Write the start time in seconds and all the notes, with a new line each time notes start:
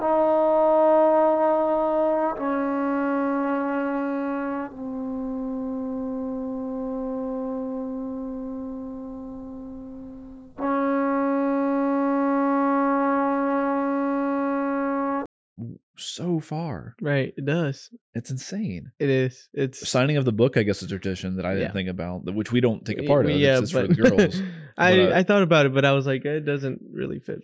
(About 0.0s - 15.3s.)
0.00 D#4
2.36 C#4
4.70 C4
10.57 C#4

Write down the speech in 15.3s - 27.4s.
so far. right. It does. It's insane. It is. It's Signing of the book, I guess, is a tradition that I didn't Yeah. think about, that- which we don't take a part we- of. Yeah, it's but for the girls. I But, uh, I thought about it, but I was like, it doesn't really fit